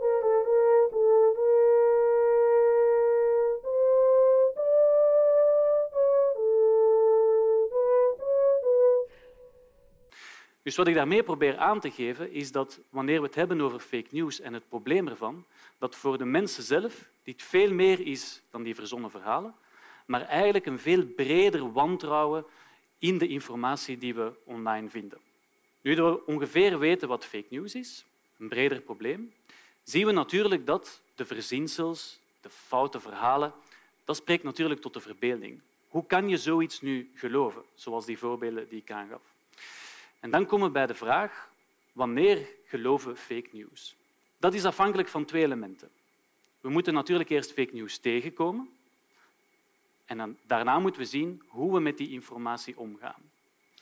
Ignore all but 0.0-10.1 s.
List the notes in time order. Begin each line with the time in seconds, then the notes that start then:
0.00 A#4
0.22 A4
0.44 A#4
0.92 A4
1.35 A#4
3.63 C5
4.56 D5
5.92 C#5
6.35 A4
7.71 B4
8.19 C#5
8.62 B4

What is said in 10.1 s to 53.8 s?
Dus wat ik daarmee probeer aan te geven, is dat wanneer we het hebben over fake news en het probleem ervan, dat voor de mensen zelf dit veel meer is dan die verzonnen verhalen, maar eigenlijk een veel breder wantrouwen in de informatie die we online vinden. Nu we ongeveer weten wat fake news is, een breder probleem, zien we natuurlijk dat de verzinsels, de foute verhalen, dat spreekt natuurlijk tot de verbeelding. Hoe kan je zoiets nu geloven, zoals die voorbeelden die ik aangaf? En dan komen we bij de vraag, wanneer geloven fake news? Dat is afhankelijk van twee elementen. We moeten natuurlijk eerst fake news tegenkomen en dan, daarna moeten we zien hoe we met die informatie omgaan.